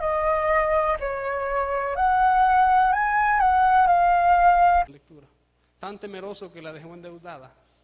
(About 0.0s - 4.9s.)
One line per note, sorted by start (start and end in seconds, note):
0.00 0.97 D#5
0.99 1.96 C#5
1.96 2.92 F#5
2.92 3.40 G#5
3.40 3.87 F#5
3.87 4.83 F5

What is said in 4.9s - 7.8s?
lectura. Tan temeroso que la dejó endeudada,